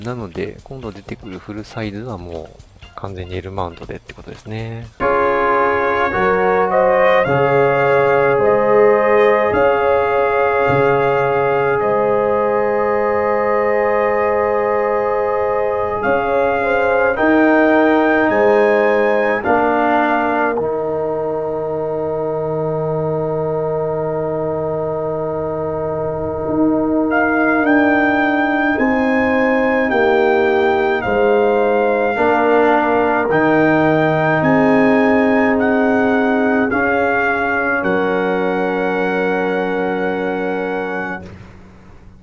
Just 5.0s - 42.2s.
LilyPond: <<
  \new Staff \with { instrumentName = "trumpet" } { \time 4/4 \tempo 4 = 53 cis''4. dis''8 f''4 dis''4 | f''2 dis''2~ | dis''4.~ dis''16 f''4 g''4 gis''16~ | gis''8. f''4 g''2~ g''16~ |
g''2.~ g''8 f''8 | g''4 gis''4 g''4 f''4~ | f''4 g''4 gis''4 fis''4 | f''4 fis''2. | }
  \new Staff \with { instrumentName = "horn" } { \time 4/4 gis'4 ais'8 c''8 cis''4 c''4 | cis''2 c''2~ | c''4.~ c''16 cis''8 c''8 ais'4 c''16~ | c''8. ais'2.~ ais'16~ |
ais'1~ | ais'4 c''4 g'4 c''4 | ais'2 gis'2~ | gis'4 ais'2. | }
  \new Staff \with { instrumentName = "trombone" } { \time 4/4 f'4 fis'4 gis'2~ | gis'1~ | gis'2~ gis'8. dis'4~ dis'16~ | dis'8. d'4 dis'2~ dis'16~ |
dis'1~ | dis'1 | d'4 dis'2. | cis'1 | }
  \new Staff \with { instrumentName = "tuba" } { \time 4/4 cis'4 fis4 cis4 gis4 | cis'4 cis4 gis2~ | gis4.~ gis16 cis'4 dis'4 gis16~ | gis8. ais4 dis2~ dis16~ |
dis2. dis'4 | d'4 c'4 ais4 gis4 | ais4 dis4 c'2 | cis'4 fis2. | }
>>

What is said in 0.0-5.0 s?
なので、今度出てくるフルサイズはもう完全に L マウントでってことですね。